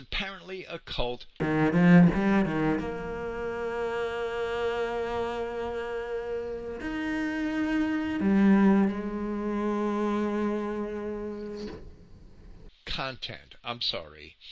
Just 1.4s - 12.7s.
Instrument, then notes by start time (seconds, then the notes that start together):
cello
1.40 D#3
1.73 F3
2.14 G3
2.45 D#3
2.79 A#3
6.80 D#4
8.20 G3
8.87 G#3